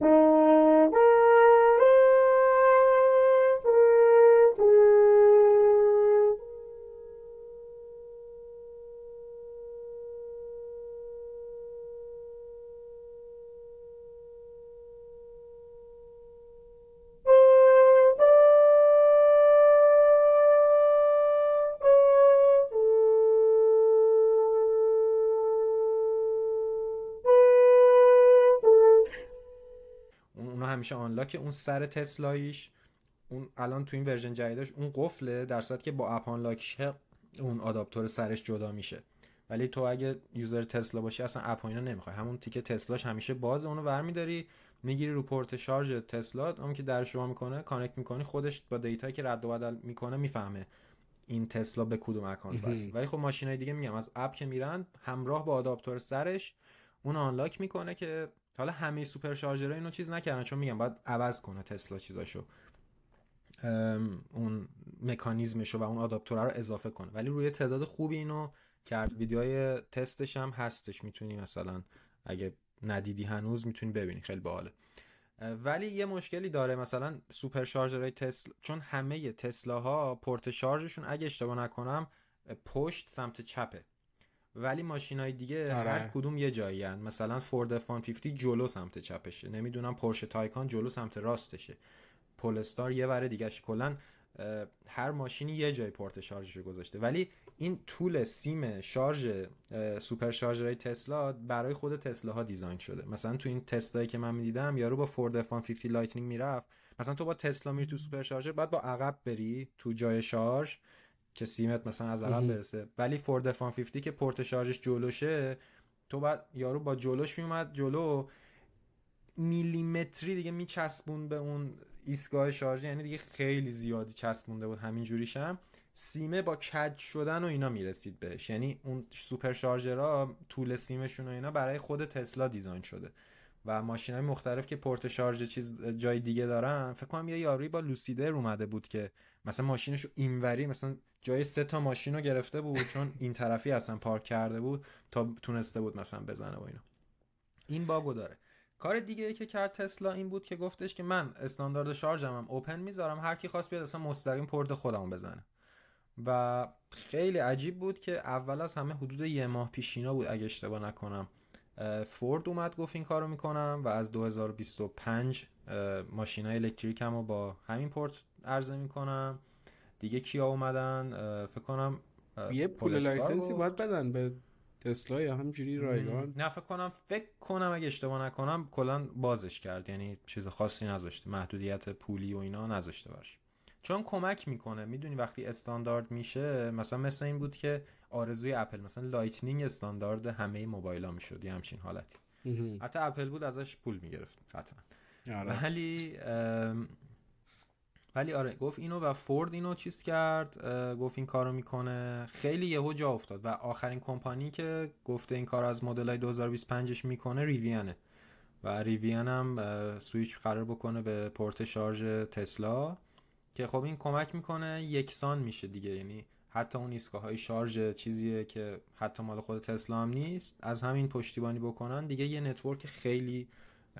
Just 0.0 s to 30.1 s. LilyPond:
\new Staff \with { instrumentName = "horn" } { \time 4/4 \tempo 4 = 66 dis'4 ais'4 c''2 | ais'4 gis'2 ais'4~ | ais'1~ | ais'1~ |
ais'2. c''4 | d''1 | cis''4 a'2.~ | a'2 b'4. a'8 | }